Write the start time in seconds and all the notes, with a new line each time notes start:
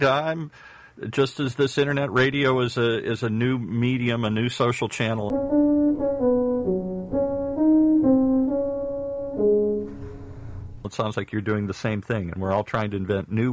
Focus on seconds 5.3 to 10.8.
5.30 C#4
5.49 D4
5.98 C#4
6.19 B3
6.64 F#3
7.12 C#4
7.56 D#4
8.03 C4
8.47 C#4
9.37 G#3